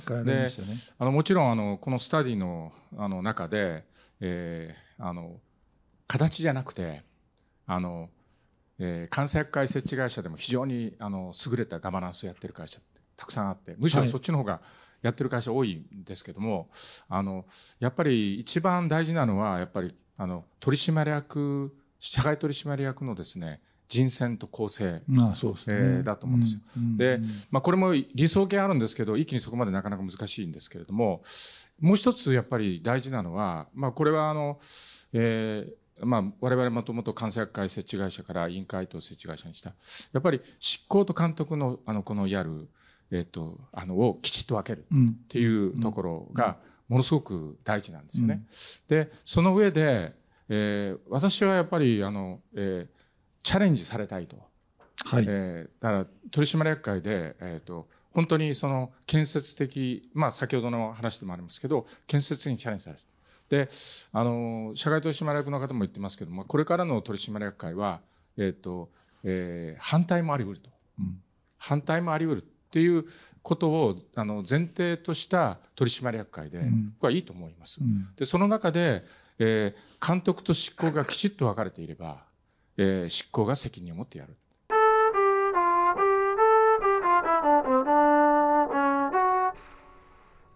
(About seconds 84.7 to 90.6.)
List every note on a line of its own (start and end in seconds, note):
84.70 85.12 A4
85.13 85.54 G4
85.54 85.95 F4
85.97 86.37 G4
86.37 86.79 A4
86.81 87.02 G4
87.02 87.23 F4
87.24 87.43 E4
87.43 87.64 D4
87.64 87.85 C4
87.85 88.69 D4
88.72 89.12 C#4
89.12 89.54 F#4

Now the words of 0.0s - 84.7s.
変えられましたね。あの、もちろん、あの、このスタディの、あの、中で、えー、あの、形じゃなくて、あの、えー、監査役会設置会社でも非常に、あの、優れたガバナンスをやってる会社ってたくさんあって、むしろそっちの方がやってる会社多いんですけども、はい、あの、やっぱり一番大事なのは、やっぱり、あの、取締役、社外取締役のですね、人選と構成、まあそうですね、えー、だと思うんですよ。うんうん、で、まあこれも理想形あるんですけど、一気にそこまでなかなか難しいんですけれども、もう一つやっぱり大事なのは、まあこれはあの、えー、まあ、我々もともと監査役会設置会社から委員会と設置会社にした。やっぱり執行と監督の、あの、このやる、えっ、と、あの、をきちっと分けるっていうところが、ものすごく大事なんですよね。で、その上で、えー、私はやっぱり、あの、えー、チャレンジされたいと。はい。えー、だから、取締役会で、えっ、ー、と、本当にその建設的、まあ先ほどの話でもありますけど、建設的にチャレンジされる。で、あの、社外取締役の方も言ってますけども、これからの取締役会は、えっ、ー、と、えー、反対もあり得ると。うん、反対もあり得るっていうことを、あの、前提とした取締役会で、僕はいいと思います。うん、で、その中で、えー、監督と執行がきちっと分かれていれば、えー、執行が責任を持ってやる。